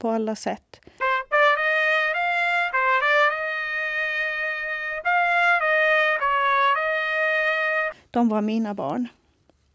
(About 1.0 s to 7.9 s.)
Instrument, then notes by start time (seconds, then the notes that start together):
trumpet
1.00 C5
1.31 D5
1.56 D#5
2.14 F5
2.73 C5
3.01 D5
3.29 D#5
5.04 F5
5.60 D#5
6.19 C#5
6.75 D#5